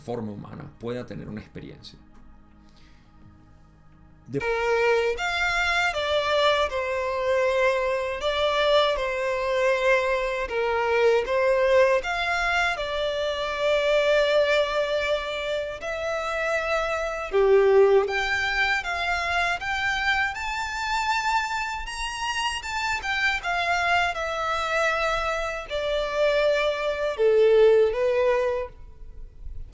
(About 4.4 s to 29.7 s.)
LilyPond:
\new Staff \with { instrumentName = "violin" } { \time 4/4 \tempo 4 = 79 ais'4 f''4 d''4 c''4~ | c''4 d''4 c''2 | ais'4 c''4 f''4 d''4~ | d''2. e''4~ |
e''4 g'4 g''4 f''4 | g''4 a''2 ais''4 | a''8 g''8 f''4 e''2 | d''2 a'4 b'4 | }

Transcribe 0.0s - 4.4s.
forma humana pueda tener una experiencia. De